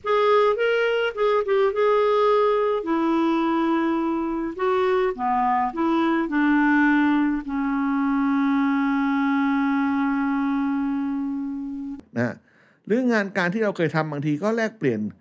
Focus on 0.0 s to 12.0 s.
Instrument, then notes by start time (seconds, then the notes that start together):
clarinet
0.03 G#4
0.56 A#4
1.15 G#4
1.45 G4
1.72 G#4
2.83 E4
4.56 F#4
5.15 B3
5.73 E4
6.28 D4
7.45 C#4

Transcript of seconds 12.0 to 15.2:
นะฮะหรืองานการที่เราเคยทำบางทีก็แลกเปลี่ยน